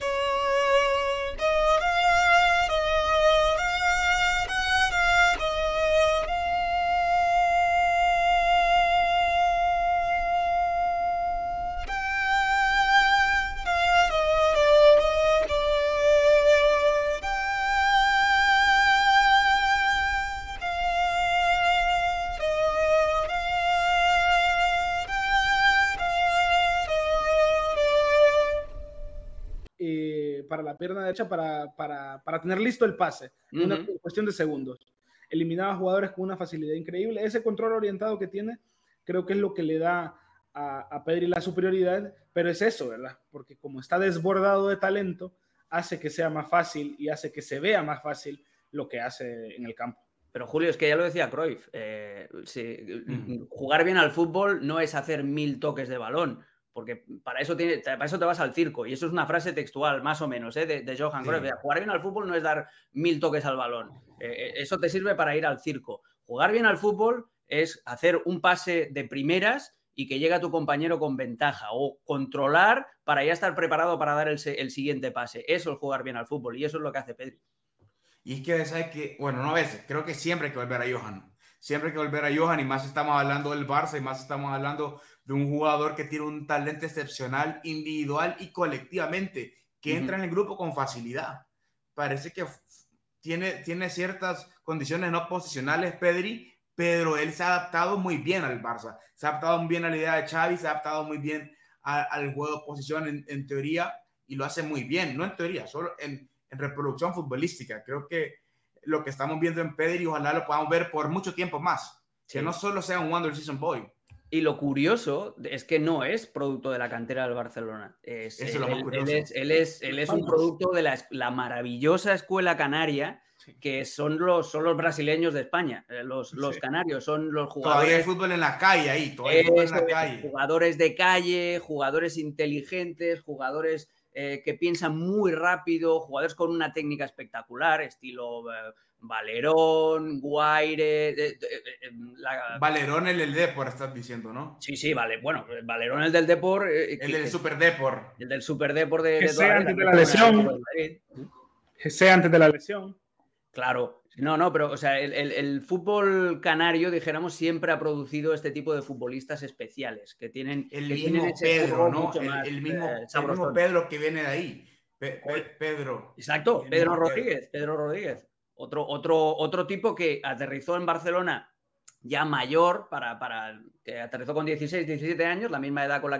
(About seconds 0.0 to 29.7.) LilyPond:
\new Staff \with { instrumentName = "violin" } { \time 4/4 \tempo 4 = 67 cis''4. dis''8 f''4 dis''4 | f''4 fis''8 f''8 dis''4 f''4~ | f''1~ | f''4~ f''16 g''2 f''8 dis''16~ |
dis''16 d''8 dis''8 d''2 g''8.~ | g''2. f''4~ | f''4 dis''4 f''2 | g''4 f''4 dis''4 d''4 | }